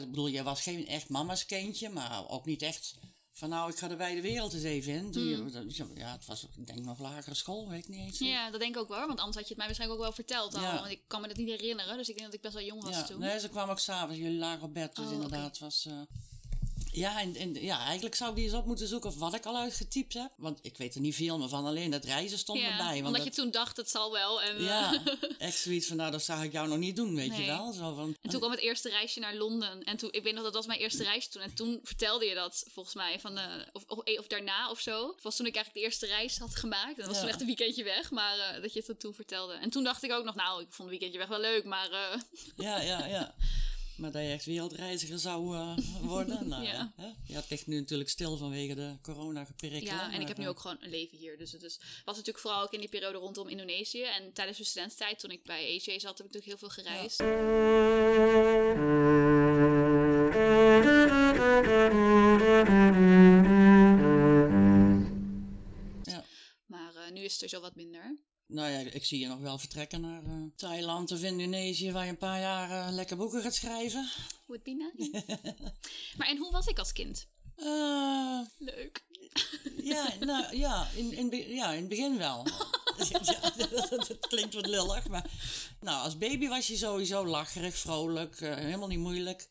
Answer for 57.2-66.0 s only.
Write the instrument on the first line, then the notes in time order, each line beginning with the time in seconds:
cello
57.20 A3
58.75 D3
60.33 A3
60.83 D4
61.09 C#4
61.37 B3
61.66 A3
61.91 G#3
62.39 A3
62.67 G3
62.92 F#3
63.46 G3
63.98 D3
64.49 G2